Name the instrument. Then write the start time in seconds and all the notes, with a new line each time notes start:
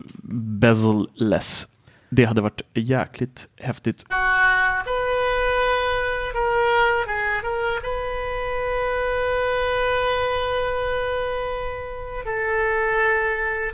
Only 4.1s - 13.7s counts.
oboe
4.10 F#4
4.85 B4
6.34 A#4
7.06 G#4
7.43 A#4
7.82 B4
12.25 A4